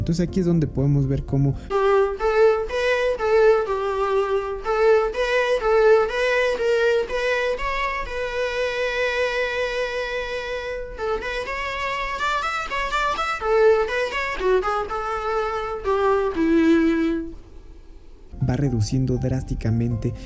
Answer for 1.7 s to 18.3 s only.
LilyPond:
\new Staff \with { instrumentName = "viola" } { \time 4/4 \tempo 4 = 123 g'4 a'4 b'4 a'4 | g'2 a'4 b'4 | a'4 b'4 ais'4 b'4 | cis''4 b'2.~ |
b'2. a'8 b'8 | cis''4. d''8 e''8 cis''8 d''8 e''8 | a'4 b'8 cis''8 fis'8 gis'8 a'4~ | a'4 g'4 e'2 | }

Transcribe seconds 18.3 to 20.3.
va reduciendo drásticamente